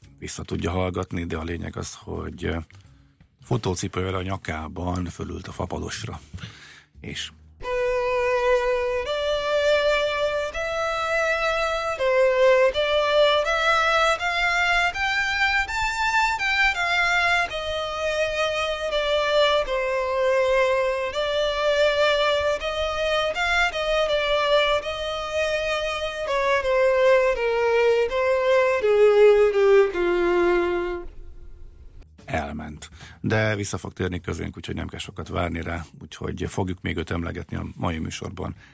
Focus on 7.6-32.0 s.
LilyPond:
\new Staff \with { instrumentName = "violin" } { \time 4/4 \tempo 4 = 82 b'2 d''2 | e''2 c''4 d''4 | e''4 f''4 g''4 a''4 | g''8 f''4 dis''2 d''8~ |
d''8 c''2 d''4.~ | d''8 dis''4 f''8 dis''8 d''4 dis''8~ | dis''4. cis''8 c''4 ais'4 | c''4 gis'4 g'8 f'4. | }